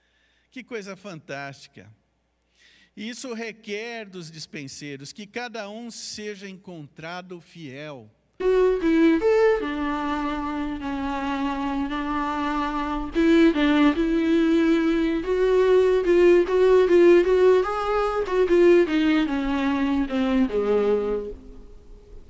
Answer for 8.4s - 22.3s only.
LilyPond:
\new Staff \with { instrumentName = "viola" } { \time 4/4 \tempo 4 = 149 fis'4 e'4 a'4 d'4~ | d'2 cis'2~ | cis'8. d'2. e'16~ | e'8. d'4 e'2~ e'16~ |
e'4 fis'2 f'4 | fis'4 f'4 fis'4 gis'4~ | gis'8 fis'8 f'4 dis'4 cis'4~ | cis'4 c'4 gis2 | }